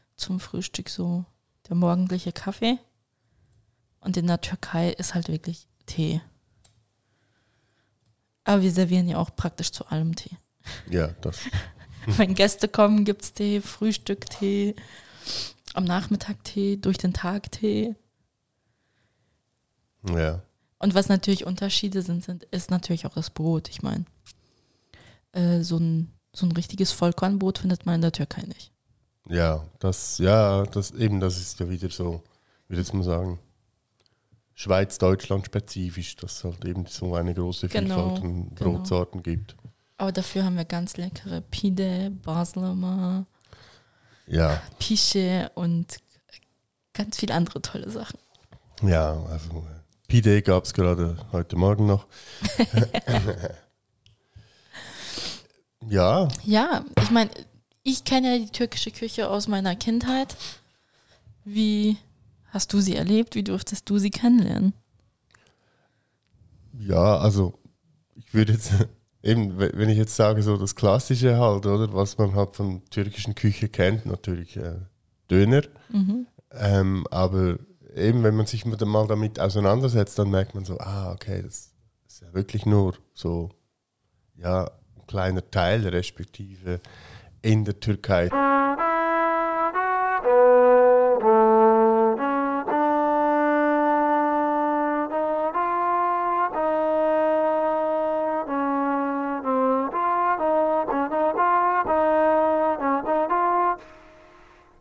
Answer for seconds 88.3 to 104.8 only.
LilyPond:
\new Staff \with { instrumentName = "trombone" } { \time 4/4 \tempo 4 = 124 cis'4 e'2 fis'4 | b2 a2 | cis'4 d'2.~ | d'2 dis'4 f'4~ |
f'4 dis'2.~ | dis'4 cis'2 c'4 | f'4 dis'4 cis'8 dis'8 f'4 | dis'2 cis'8 dis'8 f'4 | }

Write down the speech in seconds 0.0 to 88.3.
zum Frühstück so der morgendliche Kaffee. Und in der Türkei ist halt wirklich Tee. Aber wir servieren ja auch praktisch zu allem Tee. ja, das. Wenn Gäste kommen, gibt's Tee, Frühstück Tee, am Nachmittag Tee, durch den Tag Tee. Ja, Und was natürlich Unterschiede sind, sind ist natürlich auch das Brot. Ich meine, äh, so, ein, so ein richtiges Vollkornbrot findet man in der Türkei nicht. ja, das, ja, das eben, das ist ja wieder so, würde ich jetzt mal sagen, Schweiz-Deutschland spezifisch, dass es halt eben so eine große Genau, Vielfalt an genau. Brotsorten gibt. Aber dafür haben wir ganz leckere Pide, Baslama, Ja, Pische und ganz viele andere tolle Sachen. ja, also Pide gab es gerade heute Morgen noch. ja, Ja, ich meine, ich kenne ja die türkische Küche aus meiner Kindheit. Wie hast du sie erlebt? Wie durftest du sie kennenlernen? ja, also ich würde jetzt eben, we- wenn ich jetzt sage, so das Klassische halt, oder, was man halt von türkischen Küche kennt, natürlich äh, Döner. Ähm, aber eben, wenn man sich mal damit auseinandersetzt, dann merkt man so, ah, okay, das ist ja wirklich nur so, ja, kleiner Teil, respektive in der Türkei